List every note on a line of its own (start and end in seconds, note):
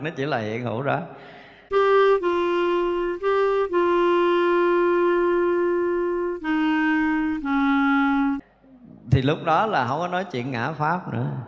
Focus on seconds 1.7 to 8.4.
1.71 2.20 G4
2.20 3.19 F4
3.20 3.69 G4
3.69 6.41 F4
6.41 7.40 D#4
7.41 8.40 C#4